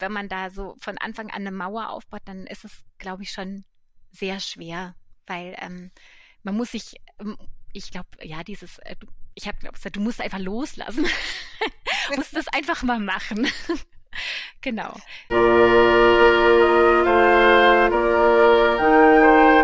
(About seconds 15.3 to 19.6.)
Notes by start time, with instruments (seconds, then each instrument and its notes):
15.30 bassoon A#2, clarinet F4, oboe A#4, flute D5
16.18 bassoon A#3
16.60 flute D#5
17.03 bassoon A3, oboe C5, flute F5
17.90 bassoon A#3, oboe A#4, flute D5
18.77 bassoon D#3, clarinet D#4, flute G5
19.21 oboe C5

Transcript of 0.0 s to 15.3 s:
wenn man da so von Anfang an eine Mauer aufbaut, dann ist es, glaube ich, schon sehr schwer, weil ähm, man muss sich, ähm, ich glaube, ja, dieses, äh, ich habe gesagt, du musst einfach loslassen, musst das einfach mal machen. genau,